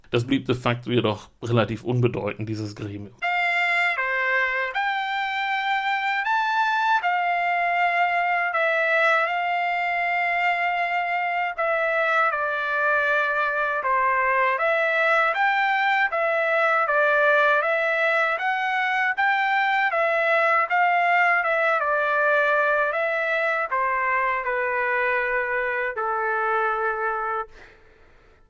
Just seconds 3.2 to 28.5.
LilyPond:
\new Staff \with { instrumentName = "trumpet" } { \time 4/4 \tempo 4 = 79 f''4 c''4 g''2 | a''4 f''2 e''4 | f''2. e''4 | d''2 c''4 e''4 |
g''4 e''4 d''4 e''4 | fis''4 g''4 e''4 f''4 | e''8 d''4. e''4 c''4 | b'2 a'2 | }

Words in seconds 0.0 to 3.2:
Das blieb de facto jedoch relativ unbedeutend, dieses Gremium.